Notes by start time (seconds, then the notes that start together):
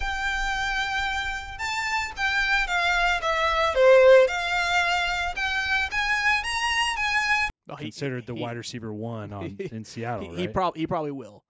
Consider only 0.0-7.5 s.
0.00 G5
1.58 A5
2.16 G5
2.67 F5
3.21 E5
3.75 C5
4.27 F5
5.35 G5
5.91 G#5
6.43 A#5
6.96 G#5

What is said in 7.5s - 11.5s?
No, he- considered the he- wide receiver one on he- in Seattle. He, he probably he probably will.